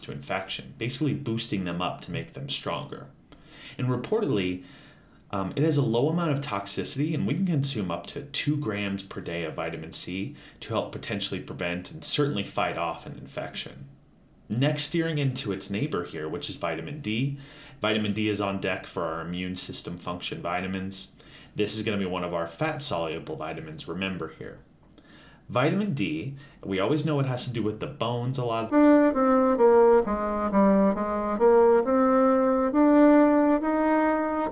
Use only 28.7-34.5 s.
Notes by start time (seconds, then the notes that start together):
28.70 D4
29.13 C4
29.57 A#3
30.05 G#3
30.51 G3
30.94 G#3
31.38 A#3
31.83 C4
32.72 D4
33.61 D#4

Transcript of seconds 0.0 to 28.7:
to infection, basically boosting them up to make them stronger. And reportedly, Um, it has a low amount of toxicity, and we can consume up to two grams per day of vitamin C to help potentially prevent and certainly fight off an infection. Next, steering into its neighbor here, which is vitamin D. Vitamin D is on deck for our immune system function vitamins. This is going to be one of our fat soluble vitamins, remember here. Vitamin D, we always know it has to do with the bones a lot of